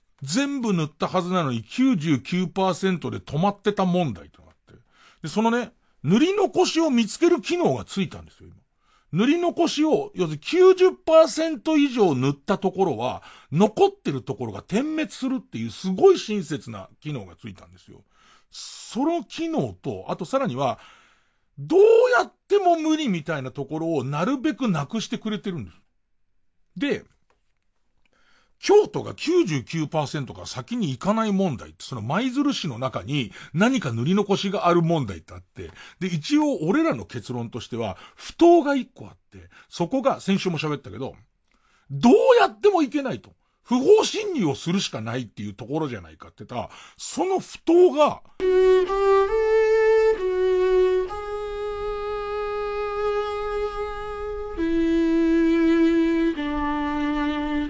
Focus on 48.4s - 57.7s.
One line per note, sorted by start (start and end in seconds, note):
48.40 48.84 F#4
48.87 49.28 G4
49.28 50.16 A4
50.18 51.06 F#4
51.08 54.58 G#4
54.58 56.34 E4
56.36 57.68 D4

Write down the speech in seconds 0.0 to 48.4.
全部塗ったはずなのに99%で止まってた問題となって。で、そのね、塗り残しを見つける機能がついたんですよ、今。塗り残しを、要するに90%以上塗ったところは、残ってるところが点滅するっていうすごい親切な機能がついたんですよ。その機能と、あとさらには、どうやっても無理みたいなところをなるべくなくしてくれてるんです。で、京都が99%が先に行かない問題って、その舞鶴市の中に何か塗り残しがある問題ってあって、で、一応俺らの結論としては、不当が一個あって、そこが先週も喋ったけど、どうやってもいけないと。不法侵入をするしかないっていうところじゃないかってた、その不当が、